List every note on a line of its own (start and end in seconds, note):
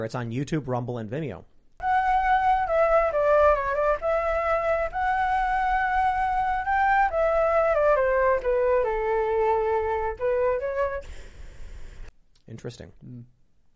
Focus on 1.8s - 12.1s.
1.80 2.67 F#5
2.67 3.11 E5
3.12 3.54 D5
3.54 3.74 C#5
3.74 3.96 D5
4.01 4.89 E5
4.91 6.64 F#5
6.64 7.09 G5
7.10 7.74 E5
7.74 7.96 D5
7.96 8.40 C5
8.42 8.83 B4
8.83 10.16 A4
10.19 10.59 B4
10.59 11.03 C#5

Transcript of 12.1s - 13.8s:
Interesting. Mm.